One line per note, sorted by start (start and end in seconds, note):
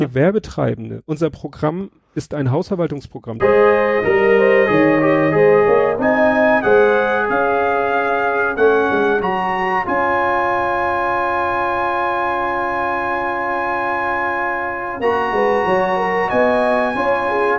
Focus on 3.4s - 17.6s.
3.40 4.02 G#3
3.40 4.02 G#4
3.40 4.05 C5
3.40 5.98 D#5
4.03 4.69 G3
4.03 4.66 A#4
4.03 4.37 A#4
4.38 4.69 C5
4.66 5.33 D#3
4.66 4.98 G#4
4.66 5.34 C#5
5.00 5.31 G4
5.31 5.66 G#3
5.31 5.95 G#4
5.31 5.64 C5
5.64 5.98 A#3
5.64 5.97 C#5
5.98 6.62 C4
5.98 6.62 D#4
5.98 6.64 D#5
5.98 6.62 G#5
6.62 7.29 G#3
6.62 8.56 G#4
6.62 7.25 C5
6.62 7.26 F#5
7.25 8.57 C#4
7.25 15.32 C#5
7.25 8.56 F5
8.56 8.89 A3
8.56 9.20 C#4
8.56 9.21 F#5
8.91 9.20 G#3
9.20 9.85 F#3
9.20 9.85 F#4
9.20 9.86 A#5
9.85 15.00 C#4
9.85 15.01 F4
9.85 15.01 G#5
15.00 15.31 A#3
15.00 16.95 F#4
15.00 16.29 A#5
15.31 15.63 G#3
15.31 15.65 B4
15.65 16.30 F#3
15.65 15.96 C#5
15.96 16.28 A#4
16.28 16.95 B3
16.28 16.92 D#5
16.28 17.58 G#5
16.95 17.58 C#4
16.95 17.58 F4
16.95 17.28 C#5
17.28 17.58 G#4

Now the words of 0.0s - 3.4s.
Gewerbetreibende. Unser Programm ist ein Hausverwaltungsprogramm.